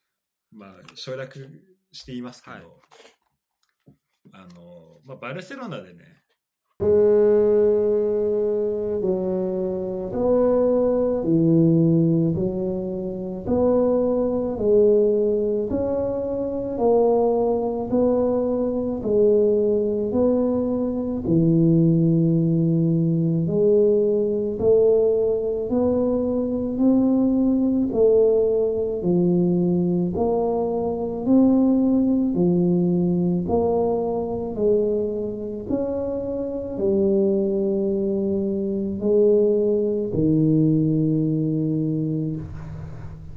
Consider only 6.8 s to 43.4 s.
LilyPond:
\new Staff \with { instrumentName = "tuba" } { \time 4/4 \tempo 4 = 54 gis2 fis4 b4 | e4 fis4 b4 gis4 | cis'4 ais4 b4 gis4 | b4 e2 gis4 |
a4 b4 c'4 a4 | f4 ais4 c'4 f4 | ais4 gis4 cis'4 g4~ | g4 gis4 dis2 | }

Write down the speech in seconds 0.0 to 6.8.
まあ、省略していますけど、あの、まあ、バルセロナでね、